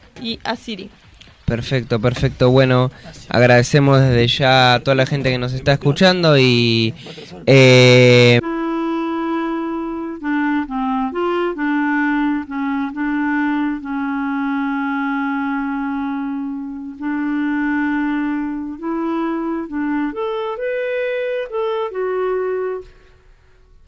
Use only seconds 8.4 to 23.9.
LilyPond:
\new Staff \with { instrumentName = "clarinet" } { \time 4/4 \tempo 4 = 133 e'1 | d'4 c'4 f'4 d'4~ | d'4 cis'4 d'2 | cis'1~ |
cis'2. d'4~ | d'2. e'4~ | e'4 d'4 a'4 b'4~ | b'4 a'4 fis'2 | }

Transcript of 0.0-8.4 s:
y Asiri. Perfecto, perfecto. Bueno, agradecemos desde ya a toda la gente que nos está escuchando y eh,